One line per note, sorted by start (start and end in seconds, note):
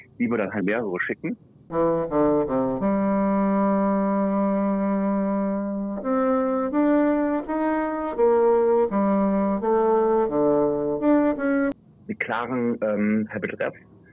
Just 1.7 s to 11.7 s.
1.70 2.06 E3
2.09 2.45 D3
2.46 2.80 C3
2.80 6.01 G3
6.02 6.71 C4
6.71 7.42 D4
7.47 8.16 D#4
8.16 8.88 A#3
8.90 9.61 G3
9.61 10.28 A3
10.28 10.99 D3
10.99 11.35 D4
11.37 11.72 C#4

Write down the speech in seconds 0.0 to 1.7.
lieber dann halt mehrere schicken.